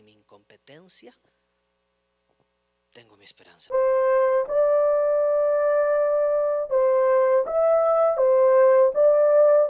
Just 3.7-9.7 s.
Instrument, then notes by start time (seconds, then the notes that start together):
horn
3.70 C5
4.48 D5
6.70 C5
7.46 E5
8.17 C5
8.94 D5